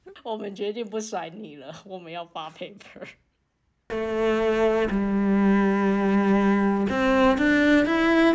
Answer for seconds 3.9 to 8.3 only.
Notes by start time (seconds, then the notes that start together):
3.90 A3
4.90 G3
6.89 C4
7.37 D4
7.85 E4